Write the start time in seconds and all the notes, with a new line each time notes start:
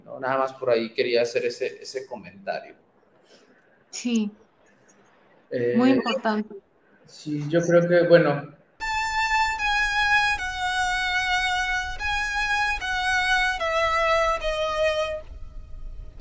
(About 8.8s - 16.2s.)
8.80 A5
9.58 G#5
10.38 F#5
11.99 G#5
12.81 F#5
13.59 E5
14.41 D#5